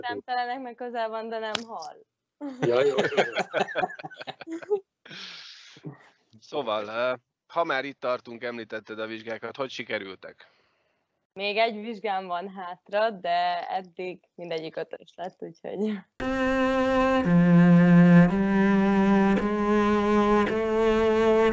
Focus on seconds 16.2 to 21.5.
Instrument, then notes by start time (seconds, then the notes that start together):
cello
16.20 C4
17.24 F3
18.29 G3
19.39 G#3
20.49 A3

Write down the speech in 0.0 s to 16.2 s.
szemtelenek, meg közel van, de nem hal. Ja, jó, jó. Szóval, eh, ha már itt tartunk, említetted a vizsgákat, hogy sikerültek? Még egy vizsgám van hátra, de eddig mindegyik ötös lett, úgyhogy